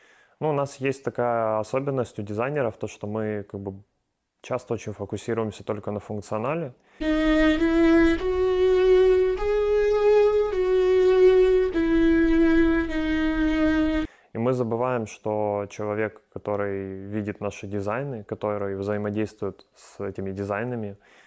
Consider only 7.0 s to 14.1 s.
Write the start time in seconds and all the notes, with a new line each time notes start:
7.01 D#4
7.58 E4
8.19 F#4
9.37 G#4
10.51 F#4
11.73 E4
12.88 D#4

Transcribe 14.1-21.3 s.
и мы забываем, что человек, который видит наши дизайны, который взаимодействует с этими дизайнами,